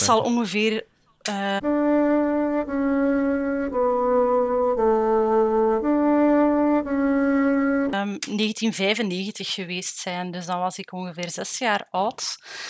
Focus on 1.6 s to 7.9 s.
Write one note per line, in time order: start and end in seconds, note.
1.62 2.66 D4
2.66 3.71 C#4
3.71 4.76 B3
4.76 5.81 A3
5.81 6.83 D4
6.83 7.89 C#4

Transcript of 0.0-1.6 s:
starten? zal ongeveer ehm,